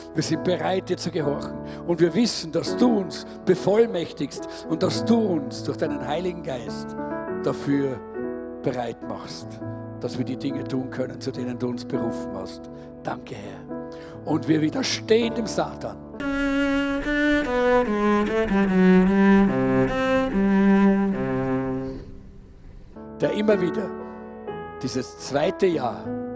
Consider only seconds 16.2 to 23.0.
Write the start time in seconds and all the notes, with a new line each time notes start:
16.20 C#4
17.04 D4
17.45 B3
17.86 G#3
18.27 A3
18.49 G3
18.67 F#3
19.07 G3
19.47 C3
19.88 C4
20.32 G3
21.12 C3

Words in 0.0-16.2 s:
Wir sind bereit, dir zu gehorchen. Und wir wissen, dass du uns bevollmächtigst und dass du uns durch deinen Heiligen Geist dafür bereit machst, dass wir die Dinge tun können, zu denen du uns berufen hast. Danke, Herr. Und wir widerstehen dem Satan,